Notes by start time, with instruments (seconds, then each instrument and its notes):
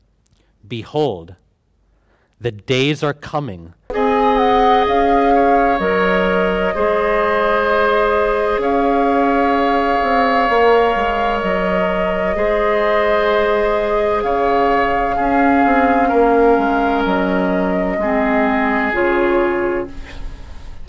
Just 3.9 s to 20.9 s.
3.90 bassoon C4, clarinet G#4, oboe D#5, flute G#5
4.37 flute F#5
4.86 bassoon C#4, flute F5
5.34 oboe C#5
5.79 bassoon F#3, clarinet A#4, flute D#5
6.74 bassoon G#3, clarinet G#4, oboe C5
8.57 bassoon C#4, oboe C#5, flute F5
10.02 bassoon C4
10.49 bassoon A#3, clarinet A#4
10.95 bassoon G#3
11.40 bassoon F#3, flute D#5
12.35 bassoon G#3, clarinet G#4, oboe C5
14.22 bassoon C#3, oboe C#5, flute F5
15.15 bassoon C#4, clarinet C#4, oboe G#4
15.65 bassoon C4
16.08 bassoon A#3, oboe A#4
16.57 bassoon G#3
17.04 bassoon F#3, flute D#5
17.97 bassoon G#3, clarinet C4, oboe G#4
18.92 bassoon C#3, clarinet F4, flute C#5